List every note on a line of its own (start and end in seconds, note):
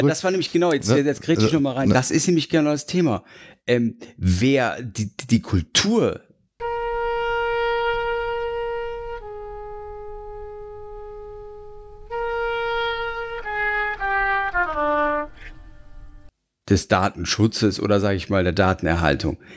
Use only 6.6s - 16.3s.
6.60 9.20 A#4
9.20 12.10 G#4
12.10 13.41 A#4
13.44 13.97 G#4
13.99 14.51 G4
14.53 14.65 F4
14.65 14.74 D#4
14.74 15.27 D4